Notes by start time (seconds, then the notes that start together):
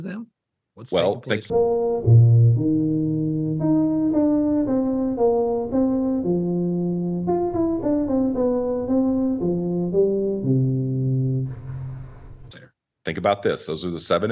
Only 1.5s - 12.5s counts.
1.50 A#3
2.05 A#2
2.56 D#3
3.59 D#4
4.13 D4
4.66 C4
5.17 A#3
5.71 C4
6.23 F3
7.27 F4
7.53 E4
7.82 D4
8.07 C4
8.34 B3
8.87 C4
9.40 F3
9.92 G3
10.43 C3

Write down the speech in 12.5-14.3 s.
think- there? think about this those are the seven